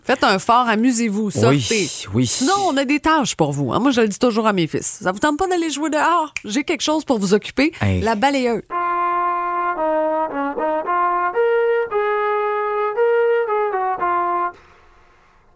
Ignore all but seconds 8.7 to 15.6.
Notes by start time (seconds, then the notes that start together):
8.70 F4
9.76 D#4
10.30 C#4
10.58 D#4
10.85 F4
11.33 A#4
11.91 G#4
12.95 A#4
13.47 G#4
13.72 F#4
14.00 F4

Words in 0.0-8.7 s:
Faites un fort, amusez-vous, sortez. Oui, oui. Sinon, on a des tâches pour vous. hein. Moi, je le dis toujours à mes fils. Ça vous tente pas d'aller jouer dehors? J'ai quelque chose pour vous occuper. Hey. La balayeuse.